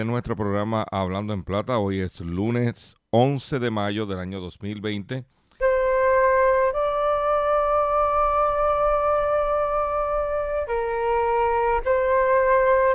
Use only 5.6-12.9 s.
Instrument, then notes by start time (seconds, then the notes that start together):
flute
5.60 C5
6.72 D5
10.67 A#4
11.85 C5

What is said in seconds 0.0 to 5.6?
nuestro programa Hablando en Plata. Hoy es lunes 11 de mayo del año 2020